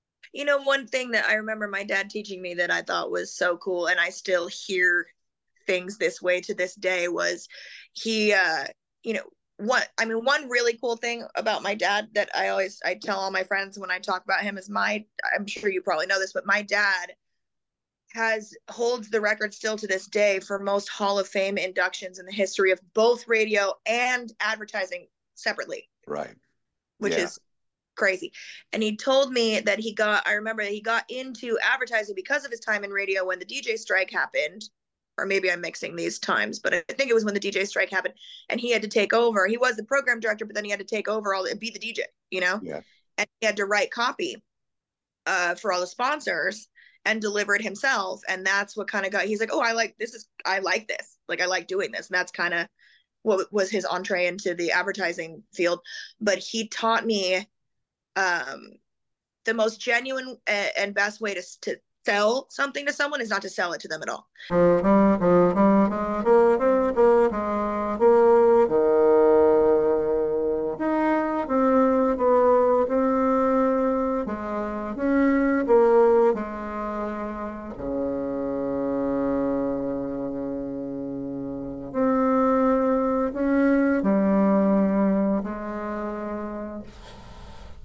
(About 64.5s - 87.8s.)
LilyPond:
\new Staff \with { instrumentName = "bassoon" } { \time 4/4 \tempo 4 = 86 f8 g8 f8 g8 gis8 ais8 c'8 ais8 | gis4 ais4 dis2~ | dis4 dis'4 c'4 b4 | c'2 gis4 cis'4 |
ais4 gis2 cis4~ | cis1~ | cis4 c'2 cis'4 | g2 gis2 | }